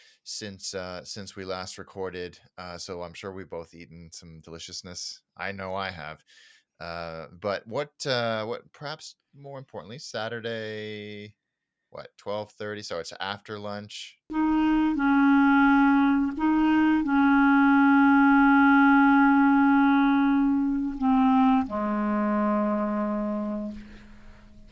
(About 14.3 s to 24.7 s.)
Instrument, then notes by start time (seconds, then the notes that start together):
clarinet
14.30 D#4
14.95 C#4
16.37 D#4
17.03 C#4
20.98 C4
21.66 G#3